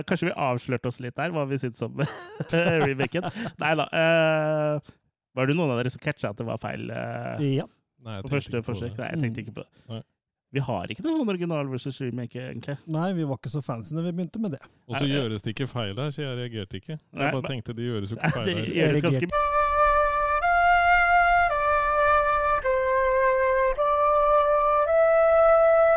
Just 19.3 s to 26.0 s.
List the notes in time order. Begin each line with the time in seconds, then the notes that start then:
19.31 D5
20.41 F5
21.49 D5
22.63 C5
23.76 D5
24.86 E5